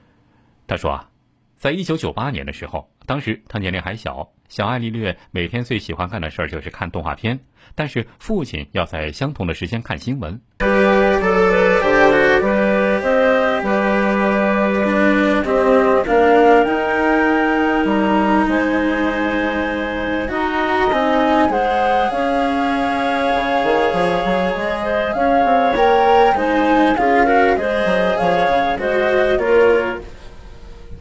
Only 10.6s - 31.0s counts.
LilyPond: <<
  \new Staff \with { instrumentName = "flute" } { \time 4/4 \tempo 4 = 99 d''1 | dis''4 d''2. | dis''4 f''4 g''2 | ais''4 gis''2. |
ais''4 gis''4 fis''4 f''4~ | f''2. dis''4 | f''4 g''4 gis''4 f''4 | dis''4 f''4 dis''4 cis''4 | }
  \new Staff \with { instrumentName = "clarinet" } { \time 4/4 b'4 a'8 b'8 c''4 b'4 | c''4 b'2. | g'4 ais'2.~ | ais'4 c''2. |
dis''2 c''4 cis''4~ | cis''2.~ cis''8 c''8 | cis''2 c''4 gis'8 ais'8 | c''4 cis''4 c''4 ais'4 | }
  \new Staff \with { instrumentName = "cello" } { \time 4/4 g'4 a'4 g'8 fis'8 g'4~ | g'2. d'4 | c'4 d'4 dis'2~ | dis'1 |
fis'4 dis'4 gis'2~ | gis'1~ | gis'4 ais'4 dis'4 f'8 fis'8 | gis'2 fis'4 f'4 | }
  \new Staff \with { instrumentName = "bassoon" } { \time 4/4 g4 fis4 d4 g4 | c'4 g2. | c'4 ais4 dis'2 | g4 gis2. |
dis'4 c'4 gis4 cis'4~ | cis'4 cis8 dis8 f8 fis8 gis4 | cis'8 c'8 ais4 gis4 cis'4 | gis8 fis8 f8 cis8 gis4 ais4 | }
>>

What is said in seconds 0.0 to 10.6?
他说啊，在一九九八年的时候，当时他年龄还小，小艾丽略每天最喜欢干的事儿就是看动画片，但是父亲要在相同的时间看新闻。